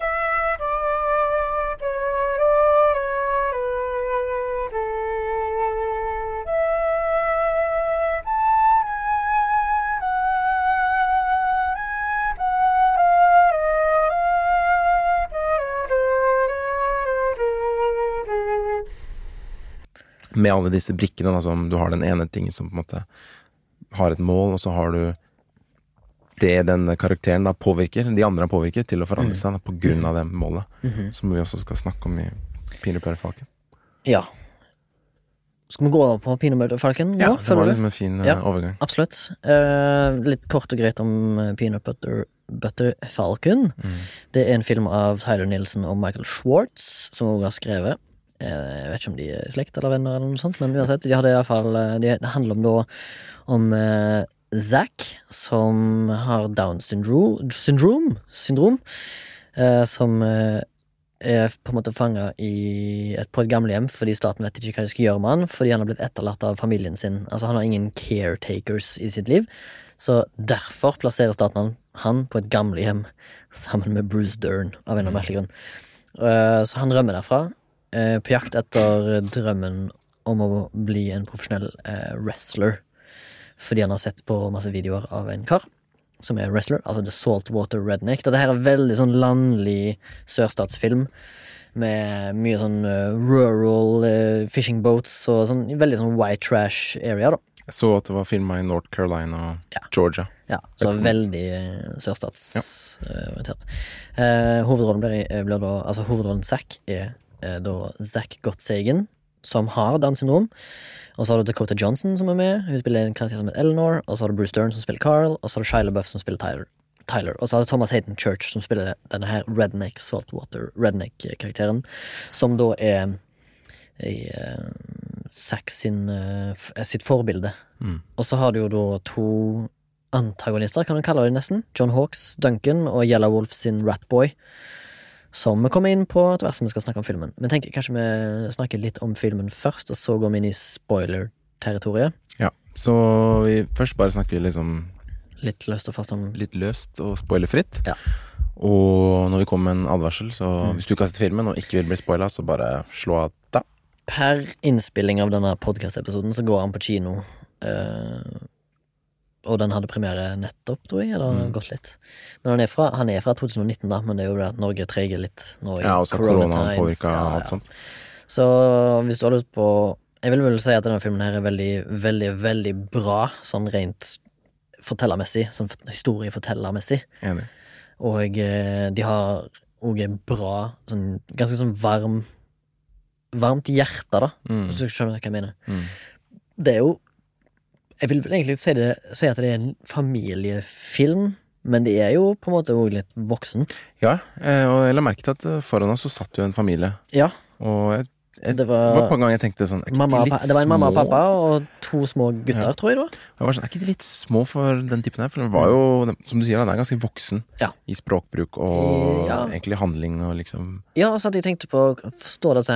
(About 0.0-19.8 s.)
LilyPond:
\new Staff \with { instrumentName = "flute" } { \time 4/4 \tempo 4 = 102 e''4 d''2 cis''4 | d''4 cis''4 b'2 | a'2. e''4~ | e''2 a''4 gis''4~ |
gis''4 fis''2. | gis''4 fis''4 f''4 dis''4 | f''2 dis''8 cis''8 c''4 | cis''4 c''8 ais'4. gis'4 | }